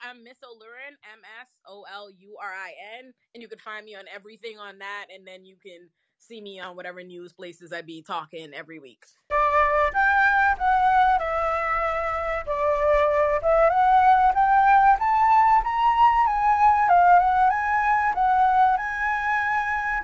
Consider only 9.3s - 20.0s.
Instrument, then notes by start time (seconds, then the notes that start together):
flute
9.30 D5
9.93 G5
10.58 F#5
11.18 E5
12.46 D5
13.41 E5
13.69 F#5
14.34 G5
14.99 A5
15.63 A#5
16.26 G#5
16.88 F5
17.19 F#5
17.50 G#5
18.14 F#5
18.77 G#5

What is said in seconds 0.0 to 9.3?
I'm Miss Olurin, M S O L U R I N, and you can find me on everything on that. And then you can see me on whatever news places I be talking every week.